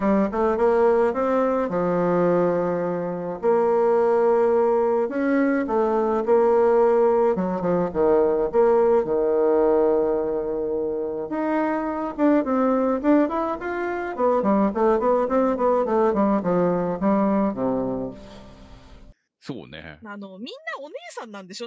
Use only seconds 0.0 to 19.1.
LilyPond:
\new Staff \with { instrumentName = "bassoon" } { \time 4/4 \tempo 4 = 106 g8 a8 ais4 c'4 f4~ | f2 ais2~ | ais4 cis'4 a4 ais4~ | ais4 fis8 f8 dis4 ais4 |
dis1 | dis'4. d'8 c'4 d'8 e'8 | f'4 b8 g8 a8 b8 c'8 b8 | a8 g8 f4 g4 c4 | }